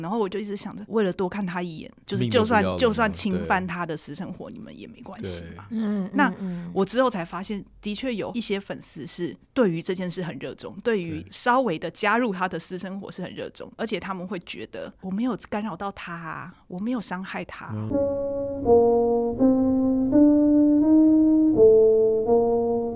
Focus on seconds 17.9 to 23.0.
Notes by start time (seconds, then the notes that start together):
17.90 C#4
18.65 A#3
19.38 C4
20.11 D4
20.80 D#4
21.55 A3
22.26 A#3